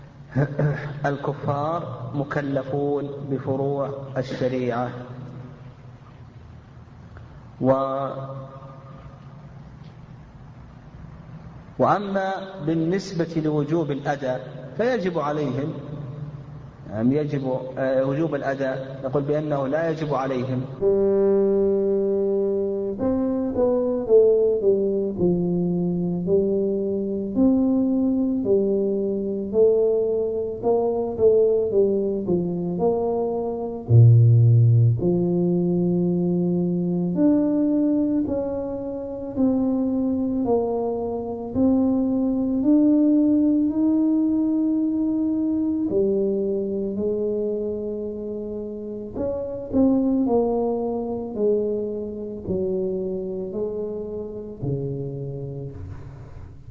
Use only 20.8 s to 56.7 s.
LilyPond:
\new Staff \with { instrumentName = "tuba" } { \time 4/4 \tempo 4 = 55 g2 c'8 b8 a8 g8 | f4 g4 c'4 g4 | a4 ais8 a8 g8 f8 ais4 | ais,4 f2 d'4 |
cis'4 c'4 ais4 c'4 | d'4 dis'2 g4 | gis2 cis'8 c'8 ais4 | gis4 fis4 gis4 cis4 | }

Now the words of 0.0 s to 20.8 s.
الكفار مكلفون بفروع الشريعة. و وأما بالنسبة لوجوب الاداء فيجب عليهم يعني يجب آه، وجوب الأداء نقول بأنه لا يجب عليهم